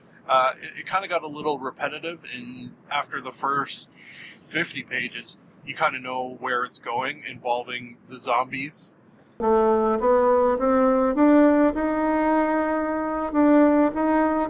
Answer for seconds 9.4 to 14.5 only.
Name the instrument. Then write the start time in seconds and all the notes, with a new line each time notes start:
bassoon
9.40 A3
9.99 B3
10.58 C4
11.14 D4
11.74 D#4
13.32 D4
13.94 D#4